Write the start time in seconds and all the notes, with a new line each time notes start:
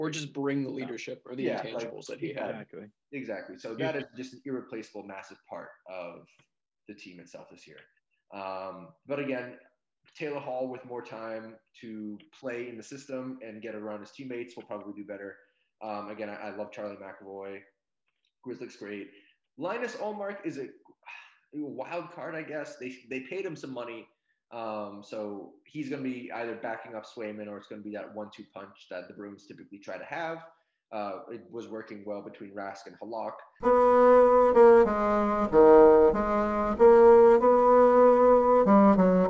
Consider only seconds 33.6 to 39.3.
33.62 B3
34.54 A#3
34.84 G#3
35.51 D#3
36.12 G#3
36.78 A#3
37.39 B3
38.65 G3
38.96 F#3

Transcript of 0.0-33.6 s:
Or just bring the leadership or the Yeah, intangibles like- that he had. Exactly. Exactly. So that is just an irreplaceable, massive part of the team itself this year. Um, but again, Taylor Hall with more time to play in the system and get around his teammates will probably do better. Um, again, I, I love Charlie McAvoy. Grizz looks great. Linus Ullmark is a, a wild card, I guess. They they paid him some money. Um, so he's going to be either backing up Swayman or it's going to be that one-two punch that the Bruins typically try to have. Uh, it was working well between Rask and Halak.